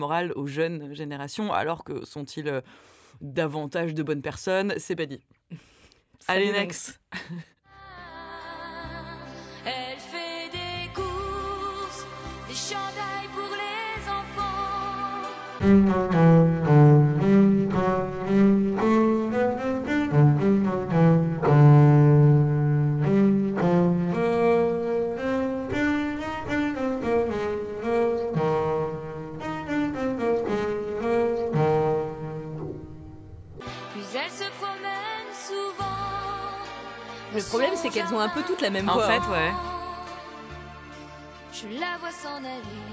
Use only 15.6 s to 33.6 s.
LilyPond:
\new Staff \with { instrumentName = "double bass" } { \time 4/4 \tempo 4 = 113 g8 fis8 e4 d4 g4 | fis4 g4 a4 b8 c'8 | d'8 d8 g8 fis8 e4 d4~ | d2 g4 f4 |
ais2 c'4 d'4 | dis'8 d'8 c'8 ais8 gis4 ais4 | dis2 dis'8 d'8 c'8 ais8 | gis4 ais4 dis2 | }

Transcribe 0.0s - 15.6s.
morale aux jeunes générations, alors que sont-ils euh, davantage de bonnes personnes? C'est pas dit. Allez, next. chandails pour les enfants.